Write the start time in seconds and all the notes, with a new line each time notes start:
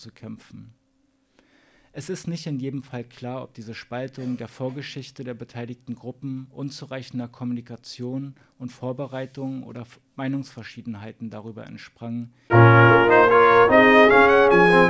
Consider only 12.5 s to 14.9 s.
12.50 A#2 C#4 F4 A#4
12.89 A#3
13.07 D#4 C5
13.29 F4 A#4 C#5
13.68 C4 D#4 G#4 D#5
14.09 C#4 F5
14.28 F#5
14.50 F3 G#5
14.71 C4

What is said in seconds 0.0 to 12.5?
zu kämpfen. Es ist nicht in jedem Fall klar, ob diese Spaltung der Vorgeschichte der beteiligten Gruppen, unzureichender Kommunikation und Vorbereitung oder Meinungsverschiedenheiten darüber entsprang,